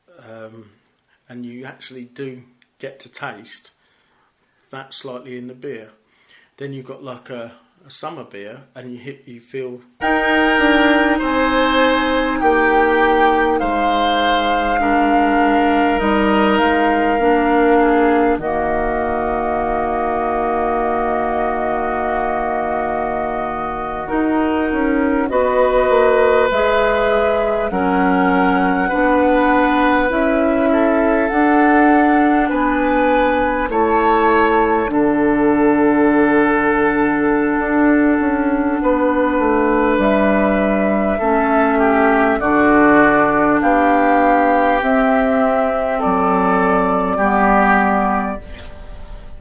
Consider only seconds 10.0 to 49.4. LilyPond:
<<
  \new Staff \with { instrumentName = "flute" } { \time 4/4 \tempo 4 = 50 g''4 gis''4 g''4 f''4~ | f''4 dis''8 f''4. dis''4~ | dis''2.~ dis''8. ais'16~ | ais'8. dis''4 e''4 fis''4~ fis''16~ |
fis''8. e''4 fis''4 gis''4 a''16~ | a''8. fis''2.~ fis''16~ | fis''4 e''2 d''4 | f''4 e''4 d''2 | }
  \new Staff \with { instrumentName = "oboe" } { \time 4/4 ais'4 c''4 g'4 c''4 | ais'2~ ais'8 gis'8 fis'4~ | fis'1~ | fis'8. b'2 ais'4 b'16~ |
b'4~ b'16 a'4. b'4 cis''16~ | cis''8. a'2.~ a'16 | b'2 a'8 g'8 fis'4 | g'2 a'4 g'4 | }
  \new Staff \with { instrumentName = "clarinet" } { \time 4/4 dis'1 | d'4 dis'4 d'4 ais4~ | ais2.~ ais8. dis'16~ | dis'8. fis'4 gis'4 cis'4 d'16~ |
d'8. e'4 d'2 e'16~ | e'8. d'2.~ d'16~ | d'2 cis'4 d'4~ | d'4 c'2 b4 | }
  \new Staff \with { instrumentName = "bassoon" } { \time 4/4 dis'8 d'8 c'4 ais4 gis4~ | gis4 g8 gis8 ais4 dis4~ | dis2.~ dis8. dis'16~ | dis'16 cis'8 b8 ais8 gis4 fis4 b16~ |
b8. cis'4 d'4 b4 a16~ | a8. d2~ d16 d'8 cis'8 | b8 a8 g4 a4 d4 | b4 c'4 fis4 g4 | }
>>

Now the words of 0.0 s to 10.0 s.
um, and you actually do get to taste that slightly in the beer. Then you've got like a, a summer beer, and you hit, you feel